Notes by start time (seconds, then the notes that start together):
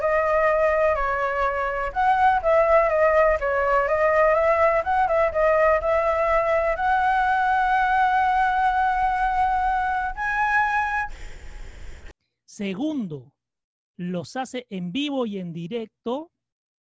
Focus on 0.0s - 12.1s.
0.00 D#5
0.95 C#5
1.92 F#5
2.42 E5
2.89 D#5
3.40 C#5
3.88 D#5
4.34 E5
4.84 F#5
5.07 E5
5.32 D#5
5.80 E5
6.76 F#5
10.15 G#5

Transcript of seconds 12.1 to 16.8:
Segundo, los hace en vivo y en directo